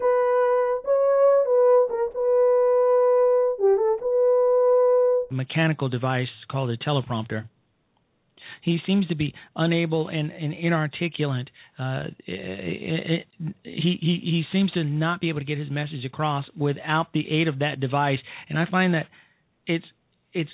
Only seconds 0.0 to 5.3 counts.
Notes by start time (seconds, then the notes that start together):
0.00 B4
0.84 C#5
1.45 B4
1.89 A#4
2.14 B4
3.59 G4
3.77 A4
4.01 B4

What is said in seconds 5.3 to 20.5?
mechanical device called a teleprompter. He seems to be unable and, and inarticulate. Uh, he, he, he seems to not be able to get his message across without the aid of that device. And I find that it's, it's